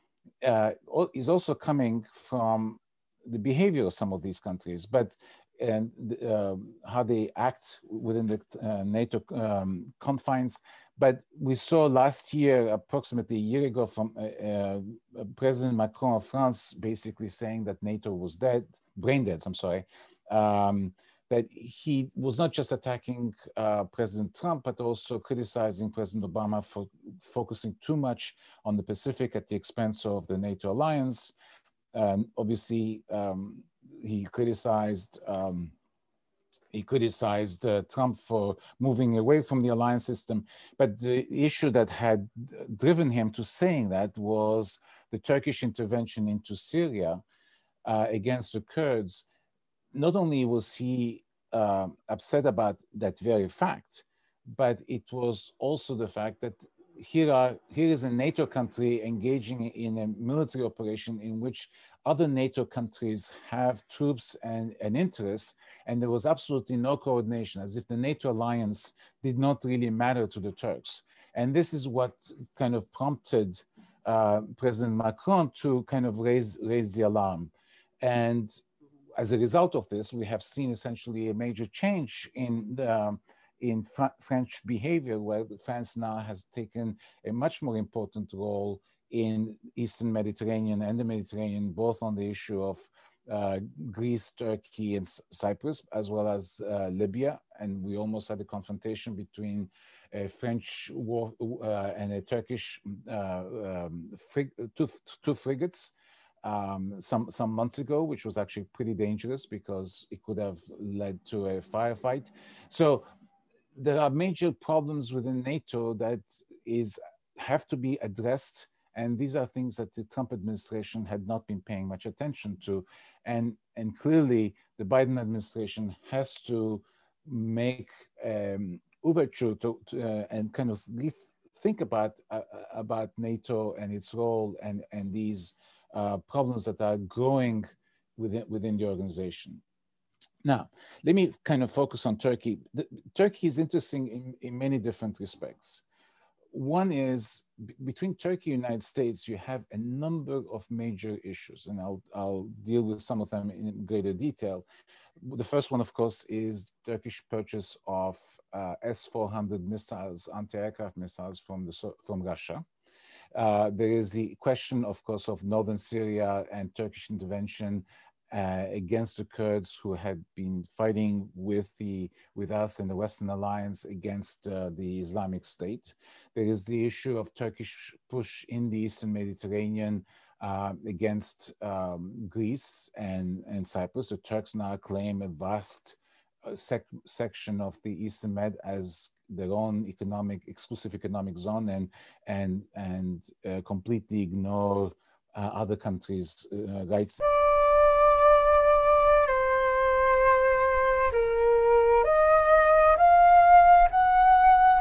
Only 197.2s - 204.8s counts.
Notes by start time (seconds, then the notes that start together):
197.20 D5
199.27 C5
201.11 A#4
202.04 D#5
202.97 F5
203.90 F#5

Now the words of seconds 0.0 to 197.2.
uh, is also coming from the behavior of some of these countries, but and uh, how they act within the uh, NATO um, confines. But we saw last year, approximately a year ago, from uh, uh, President Macron of France basically saying that NATO was dead, brain dead, I'm sorry. Um, that he was not just attacking uh, President Trump, but also criticizing President Obama for focusing too much on the Pacific at the expense of the NATO alliance. Um, obviously, um, he criticized um, he criticized uh, Trump for moving away from the alliance system. But the issue that had driven him to saying that was the Turkish intervention into Syria uh, against the Kurds. Not only was he uh, upset about that very fact, but it was also the fact that here are here is a NATO country engaging in a military operation in which other NATO countries have troops and, and interests, and there was absolutely no coordination, as if the NATO alliance did not really matter to the Turks. And this is what kind of prompted uh, President Macron to kind of raise raise the alarm. And as a result of this, we have seen essentially a major change in the in Fr French behavior, where France now has taken a much more important role in Eastern Mediterranean and the Mediterranean, both on the issue of uh, Greece, Turkey, and Cyprus, as well as uh, Libya. And we almost had a confrontation between a French war uh, and a Turkish uh, um, frig two, two frigates um, some some months ago, which was actually pretty dangerous because it could have led to a firefight. So there are major problems within NATO that is have to be addressed and these are things that the Trump administration had not been paying much attention to and and clearly the Biden administration has to make um, overture to, to uh, and kind of think about uh, about NATO and its role and and these uh, problems that are growing within within the organization. Now, let me kind of focus on Turkey. The, Turkey is interesting in, in many different respects. One is between Turkey and United States, you have a number of major issues, and I'll, I'll deal with some of them in greater detail. The first one, of course, is Turkish purchase of uh, S-400 missiles, anti-aircraft missiles from, the, from Russia. Uh, there is the question, of course, of northern Syria and Turkish intervention uh, against the Kurds who had been fighting with the with us and the Western Alliance against uh, the Islamic State. There is the issue of Turkish push in the Eastern Mediterranean uh, against um, Greece and, and Cyprus. The Turks now claim a vast uh, sec section of the Eastern Med as their own economic exclusive economic zone and and and uh, completely ignore other countries' rights